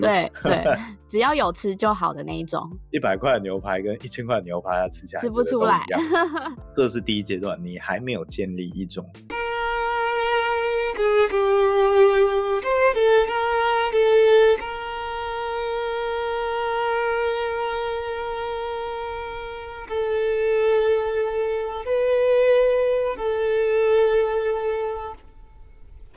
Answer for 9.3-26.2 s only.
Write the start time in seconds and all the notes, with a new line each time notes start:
9.30 A#4
10.96 G#4
11.30 G4
12.62 C5
12.94 A4
13.27 A#4
13.92 A4
14.60 A#4
19.88 A4
21.85 B4
23.16 A4